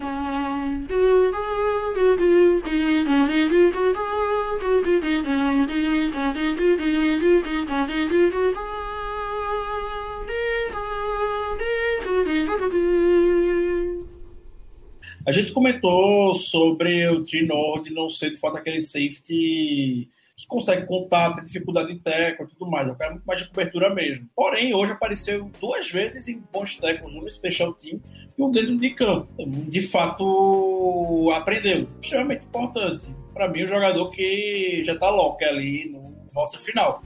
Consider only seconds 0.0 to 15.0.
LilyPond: \new Staff \with { instrumentName = "viola" } { \time 4/4 \tempo 4 = 137 cis'2 fis'4 gis'4~ | gis'8 fis'8 f'4 dis'4 cis'8 dis'8 | f'8 fis'8 gis'4. fis'8 f'8 dis'8 | cis'4 dis'4 cis'8 dis'8 f'8 dis'8~ |
dis'8 f'8 dis'8 cis'8 dis'8 f'8 fis'8 gis'8~ | gis'2.~ gis'8 ais'8~ | ais'8 gis'2 ais'4 fis'8 | dis'8 gis'16 fis'16 f'2. | }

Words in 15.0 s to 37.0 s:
a gente comentou sobre o Trinord não ser de fato aquele safety que consegue contar, tem dificuldade em tackle e tudo mais. Eu quero muito mais de cobertura mesmo. Porém, hoje apareceu duas vezes em bons tackles, um no special team e um dentro de campo. Então, de fato, aprendeu. Extremamente importante. Para mim, um jogador que já tá logo ali no nossa final.